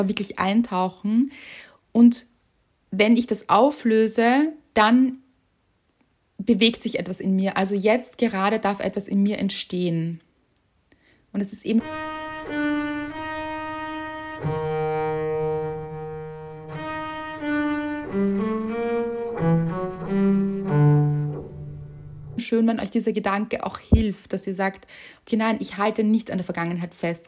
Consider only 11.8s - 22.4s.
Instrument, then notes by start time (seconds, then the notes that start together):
double bass
11.80 D#4
12.48 D4
13.10 D#4
14.43 D#3
16.75 D#4
17.40 D4
18.11 G3
18.38 A3
18.69 A#3
19.39 E3
19.69 F#3
20.07 G3
20.69 D3